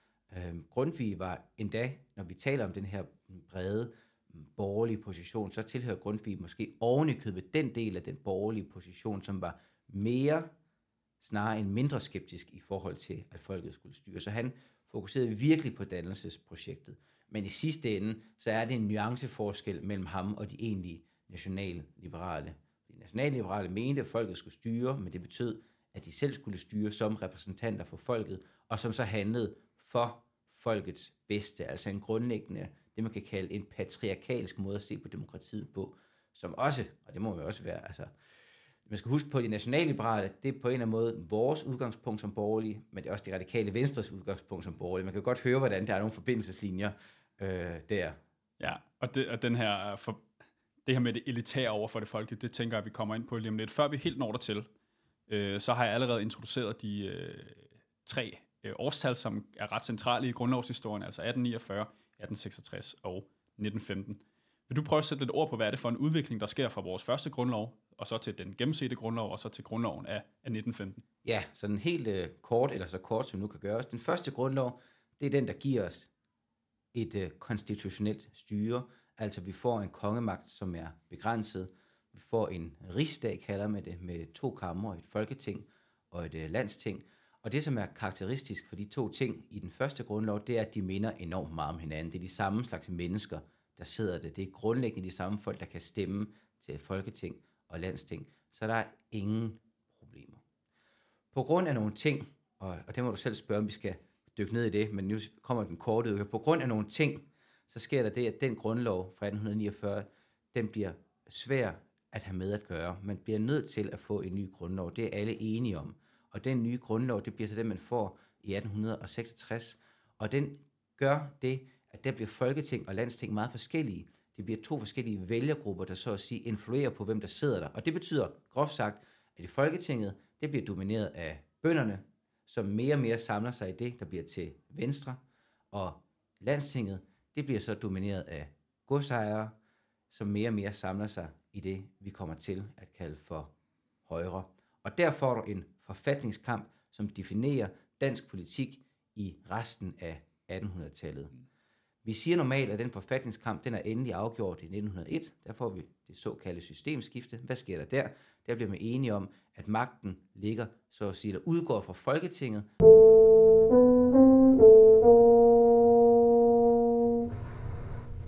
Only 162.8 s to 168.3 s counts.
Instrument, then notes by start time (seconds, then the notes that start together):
tuba
162.80 A3
163.70 B3
164.12 C4
164.58 A3
165.02 A#3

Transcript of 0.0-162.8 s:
Øh, Grundtvig var endda, når vi taler om den her brede borgerlige position, så tilhører Grundtvig måske ovenikøbet den del af den borgerlige position, som var mere snarere end mindre skeptisk i forhold til, at folket skulle styre. Så han fokuserede virkelig på dannelsesprojektet. Men i sidste ende, så er det en nuanceforskel mellem ham og de egentlige nationalliberale. De nationalliberale mente, at folket skulle styre, men det betød, at de selv skulle styre som repræsentanter for folket, og som så handlede for folkets bedste, altså en grundlæggende, det man kan kalde en patriarkalsk måde at se på demokratiet på, som også, og det må man også være, altså, man skal huske på, at de nationalliberale, det er på en eller anden måde vores udgangspunkt som borgerlige, men det er også de radikale venstres udgangspunkt som borgerlige. Man kan godt høre, hvordan der er nogle forbindelseslinjer øh, der. Ja, og, det, og den her, øh, for, det her med det elitære over for det folkelige, det tænker jeg, at vi kommer ind på lige om lidt. Før vi helt når dertil, øh, så har jeg allerede introduceret de øh, tre øh, årstal, som er ret centrale i grundlovshistorien, altså 1849, 1866 og 1915. Vil du prøve at sætte lidt ord på, hvad er det for en udvikling, der sker fra vores første grundlov, og så til den gennemsete grundlov, og så til grundloven af, af 1915? Ja, så den helt øh, kort, eller så kort som nu kan gøres. Den første grundlov, det er den, der giver os et øh, konstitutionelt styre, altså vi får en kongemagt, som er begrænset. Vi får en rigsdag, kalder man det, med to kammer, et folketing og et øh, landsting. Og det, som er karakteristisk for de to ting i den første grundlov, det er, at de minder enormt meget om hinanden. Det er de samme slags mennesker, der sidder det. Det er grundlæggende de samme folk, der kan stemme til folketing og landsting. Så der er ingen problemer. På grund af nogle ting, og, og det må du selv spørge, om vi skal dykke ned i det, men nu kommer den korte udgave. På grund af nogle ting, så sker der det, at den grundlov fra 1849, den bliver svær at have med at gøre. Man bliver nødt til at få en ny grundlov. Det er alle enige om. Og den nye grundlov, det bliver så den, man får i 1866. Og den gør det, at der bliver Folketing og Landsting meget forskellige. Det bliver to forskellige vælgergrupper, der så at sige influerer på, hvem der sidder der. Og det betyder, groft sagt, at i Folketinget, det bliver domineret af bønderne, som mere og mere samler sig i det, der bliver til venstre. Og Landstinget, det bliver så domineret af godsejere, som mere og mere samler sig i det, vi kommer til at kalde for højre. Og der får du en forfatningskamp, som definerer dansk politik i resten af 1800-tallet. Vi siger normalt, at den forfatningskamp den er endelig afgjort i 1901. Der får vi det såkaldte systemskifte. Hvad sker der der? Der bliver man enige om, at magten ligger, så at sige, der udgår fra Folketinget